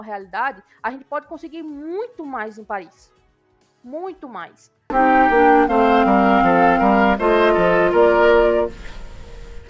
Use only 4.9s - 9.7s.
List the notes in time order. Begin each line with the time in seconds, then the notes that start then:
4.90 C4 D#4 G4 G5
5.30 A#3 D4
5.67 A3 C4 C5 F5
6.04 G3 A#4
6.42 F3 A4
6.79 G3 A#4
7.17 A3 F4 C5 D#5
7.53 F3 A4
7.91 A#3 A#4 D5